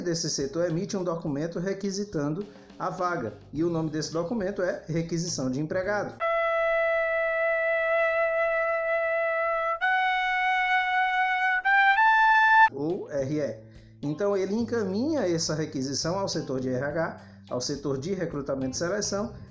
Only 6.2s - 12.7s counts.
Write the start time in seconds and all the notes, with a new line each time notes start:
6.20 E5
9.80 F#5
11.63 G5
11.96 A5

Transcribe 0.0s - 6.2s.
desse setor emite um documento requisitando a vaga. E o nome desse documento é Requisição de Empregado,